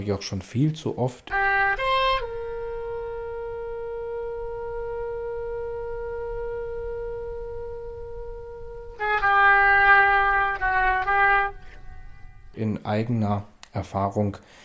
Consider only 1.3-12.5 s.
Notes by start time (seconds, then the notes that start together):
1.30 G4
1.77 C5
2.21 A#4
8.99 G#4
9.21 G4
10.59 F#4
11.05 G4